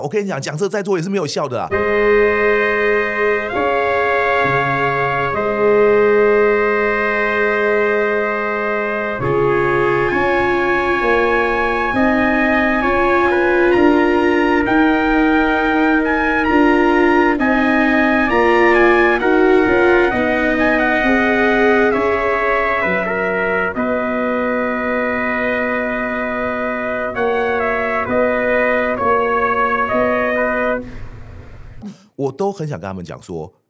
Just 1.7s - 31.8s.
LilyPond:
<<
  \new Staff \with { instrumentName = "trumpet" } { \time 4/4 \tempo 4 = 66 dis''2 f''2 | dis''1~ | dis''16 cis''4 gis''2~ gis''8.~ | gis''4~ gis''16 ais''4 g''4. gis''16~ |
gis''16 ais''4 gis''4 ais''8 gis''8 fis''8.~ | fis''8. gis''16 fis''4~ fis''16 e''4.~ e''16~ | e''16 dis''2.~ dis''8. | fis''8 e''8 dis''4 cis''4 dis''4 | }
  \new Staff \with { instrumentName = "trumpet" } { \time 4/4 c''2 cis''2 | c''1~ | c''16 gis'4 cis''2 dis''8.~ | dis''16 cis''8 b'8 ais'2~ ais'8.~ |
ais'4~ ais'16 dis''4 d''4 ais'8.~ | ais'16 dis''2 cis''4 b'16 ais'8~ | ais'16 b'2.~ b'8. | cis''4 b'4 cis''4. b'8 | }
  \new Staff \with { instrumentName = "viola" } { \time 4/4 gis'1~ | gis'1~ | gis'16 f'2. dis'8.~ | dis'16 f'2 dis'4.~ dis'16~ |
dis'16 f'4 dis'4 f'4 fis'8 f'16~ | f'16 dis'4 gis'2 fis'8.~ | fis'1~ | fis'1 | }
  \new Staff \with { instrumentName = "tuba" } { \time 4/4 gis2 cis'4 cis4 | gis1~ | gis16 cis4 cis'4 ais4 c'8.~ | c'16 cis'4 d'4 dis'4.~ dis'16~ |
dis'16 d'4 c'4 ais4 dis'8 cis'16~ | cis'16 b4 c'4 cis'4 fis8.~ | fis16 b2.~ b8. | ais4 b4 ais4 b4 | }
>>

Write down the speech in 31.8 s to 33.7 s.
嗯、我都很想跟他们讲说，